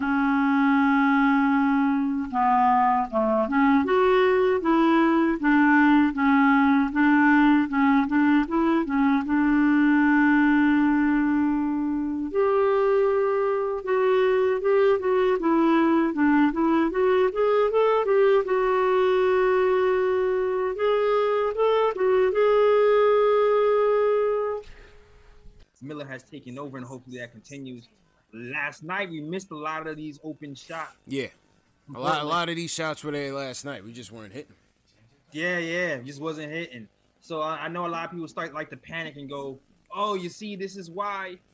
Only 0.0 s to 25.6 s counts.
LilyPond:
\new Staff \with { instrumentName = "clarinet" } { \time 4/4 \tempo 4 = 78 cis'2. b4 | a8 cis'8 fis'4 e'4 d'4 | cis'4 d'4 cis'8 d'8 e'8 cis'8 | d'1 |
g'2 fis'4 g'8 fis'8 | e'4 d'8 e'8 fis'8 gis'8 a'8 g'8 | fis'2. gis'4 | a'8 fis'8 gis'2. | }